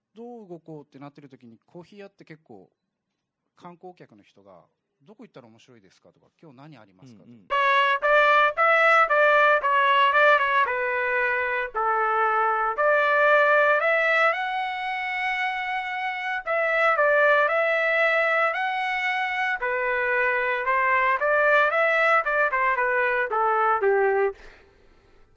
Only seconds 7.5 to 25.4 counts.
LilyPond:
\new Staff \with { instrumentName = "trumpet" } { \time 4/4 \tempo 4 = 114 cis''4 d''4 e''4 d''4 | cis''4 d''8 cis''8 b'2 | a'2 d''2 | e''4 fis''2.~ |
fis''4 e''4 d''4 e''4~ | e''4 fis''2 b'4~ | b'4 c''4 d''4 e''4 | d''8 c''8 b'4 a'4 g'4 | }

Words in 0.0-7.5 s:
どう動こうってなってる時にコーヒー屋って結構観光客の人がどこ行ったら面白いですかとか今日何ありますかとか、うんうんうんうん。